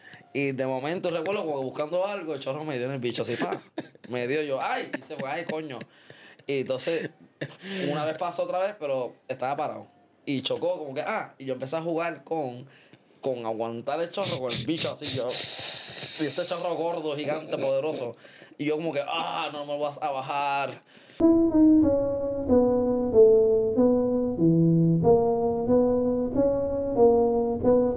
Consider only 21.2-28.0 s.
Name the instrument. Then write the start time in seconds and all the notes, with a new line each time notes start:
tuba
21.20 E4
21.50 D#4
21.82 C#4
22.48 B3
23.12 A3
23.76 B3
24.37 E3
25.03 A#3
25.67 B3
26.34 C#4
26.95 A#3
27.63 B3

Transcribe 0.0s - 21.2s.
Y de momento recuerdo como que buscando algo, el chorro me dio en el bicho así, pa. Me dio yo, ¡ay! Y se fue, ¡ay, coño! Y entonces, una vez pasó otra vez, pero estaba parado. Y chocó, como que, ah, y yo empecé a jugar con, con aguantar el chorro con el bicho así, yo. Y este chorro gordo, gigante, poderoso. Y yo, como que, ah, no me vas a bajar.